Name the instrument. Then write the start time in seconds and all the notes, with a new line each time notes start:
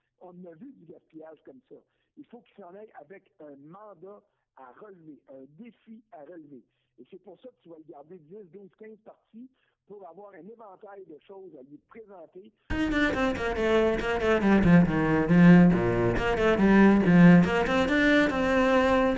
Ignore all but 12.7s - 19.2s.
cello
12.70 D#4
12.92 D4
13.14 C4
13.36 A#3
13.56 A3
13.99 A#3
14.20 A3
14.41 G3
14.64 F3
14.86 D#3
15.28 F3
15.73 A#2
16.17 A#3
16.37 A3
16.58 G3
17.06 F3
17.44 A#3
17.67 C4
17.88 D4
18.30 C4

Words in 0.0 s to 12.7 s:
On a vu du gaspillage comme ça. Il faut qu'il s'en aille avec un mandat à relever, un défi à relever. Et c'est pour ça que tu vas le garder 10, 12, 15 parties pour avoir un éventail de choses à lui présenter